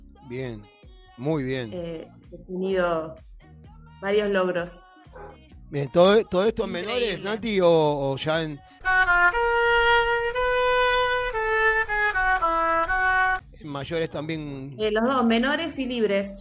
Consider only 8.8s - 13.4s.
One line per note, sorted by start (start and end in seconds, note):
8.84 9.06 F#4
9.06 9.31 F4
9.32 10.34 A#4
10.34 11.33 B4
11.33 11.84 A4
11.88 12.13 G#4
12.13 12.39 F#4
12.40 12.87 E4
12.87 13.38 F#4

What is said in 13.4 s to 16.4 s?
en mayores también? Eh, los dos, menores y libres.